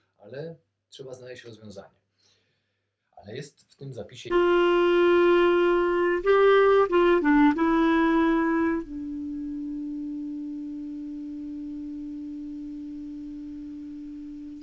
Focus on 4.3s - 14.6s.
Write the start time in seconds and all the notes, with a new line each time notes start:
4.30 F4
6.23 G4
6.89 F4
7.21 D4
7.55 E4
8.82 D4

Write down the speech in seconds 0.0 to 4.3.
ale trzeba znaleźć rozwiązanie. Ale jest w tym zapisie